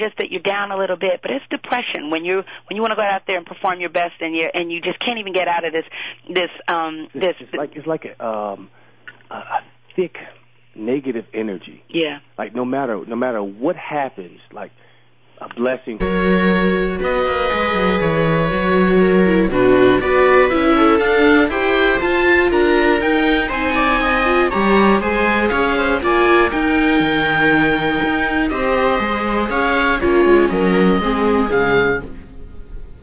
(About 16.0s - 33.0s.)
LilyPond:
<<
  \new Staff \with { instrumentName = "oboe" } { \time 4/4 \tempo 4 = 120 cis''2 dis''2 | cis''2. b'4 | d''4 e''4 f''4 g''4 | a''4 ais''4 g''4 gis''4~ |
gis''4 ais''4 gis''4 f''4 | gis''4 g''2.~ | g''4 dis''2 f''4 | cis''4 dis''2 f''4 | }
  \new Staff \with { instrumentName = "viola" } { \time 4/4 ais'2 b'2~ | b'2 ais'4 fis'4 | b'4. a'4. c''4~ | c''4 ais'2 c''8 d''8 |
dis''4 cis''4 c''4 cis''8 c''8 | d''4 ais'2.~ | ais'4 c''2 cis''4 | f'4 ais'4 gis'2 | }
  \new Staff \with { instrumentName = "viola" } { \time 4/4 fis'2. gis'4~ | gis'4 fis'4. e'8 d'4 | fis'4 e'4 d'4 g'4 | f'2 dis'2~ |
dis'8 f'8 g'4 gis'2 | f'4 dis'2.~ | dis'4 g'4 gis'2 | cis'2 c'4 gis4 | }
  \new Staff \with { instrumentName = "cello" } { \time 4/4 fis2 b8 ais8 gis8 fis8 | e4 fis2 b,4 | b4 cis'4 d'4 e'4 | f'4 d'4 dis'4 c'4~ |
c'4 g4 gis4 cis'4 | ais4 dis'4 dis2 | dis'4 c'4 gis4 cis'4 | ais8 gis8 fis4 gis4 cis4 | }
>>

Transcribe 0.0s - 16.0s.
just that you're down a little bit, but it's depression when you when you want to go out there and perform your best, and you and you just can't even get out of this this um It's, this it's like it's like a, um, a, a thick negative energy. yeah Like no matter no matter what happens, like a blessing